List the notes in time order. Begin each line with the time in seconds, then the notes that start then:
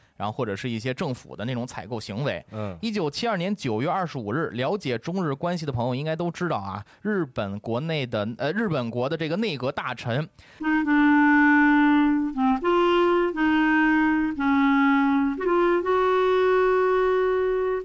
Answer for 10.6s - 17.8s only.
10.60 D#4
10.83 D4
12.33 C4
12.61 F4
13.33 D#4
14.36 C#4
15.37 F#4
15.45 F4
15.82 F#4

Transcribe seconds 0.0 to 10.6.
然后或者是一些政府的那种采购行为。嗯一九七二年九月二十五日，了解中日关系的朋友应该都知道啊，日本国内的呃日本国的这个内阁大臣。